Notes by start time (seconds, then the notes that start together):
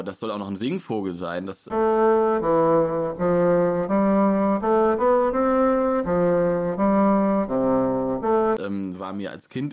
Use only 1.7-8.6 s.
1.70 A3
2.40 E3
3.18 F3
3.88 G3
4.61 A3
4.97 B3
5.31 C4
6.04 F3
6.76 G3
7.47 C3
8.21 A3